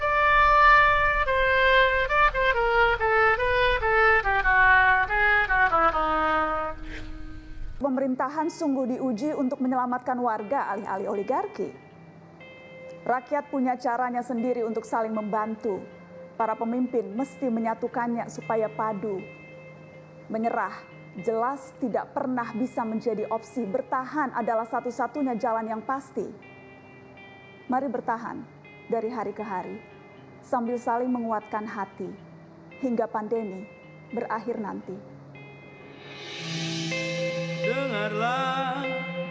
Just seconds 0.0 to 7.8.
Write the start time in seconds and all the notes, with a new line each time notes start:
0.00 D5
1.26 C5
2.08 D5
2.34 C5
2.54 A#4
2.99 A4
3.37 B4
3.80 A4
4.23 G4
4.43 F#4
5.08 G#4
5.48 F#4
5.70 E4
5.92 D#4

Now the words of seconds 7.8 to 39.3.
pemerintahan sungguh diuji untuk menyelamatkan warga alih-alih oligarki. Rakyat punya caranya sendiri untuk saling membantu, para pemimpin mesti menyatukannya supaya padu. Menyerah jelas tidak pernah bisa menjadi opsi. Bertahan adalah satu-satunya jalan yang pasti. Mari bertahan dari hari ke hari sambil saling menguatkan hati hingga pandemi berakhir nanti. Dengarlah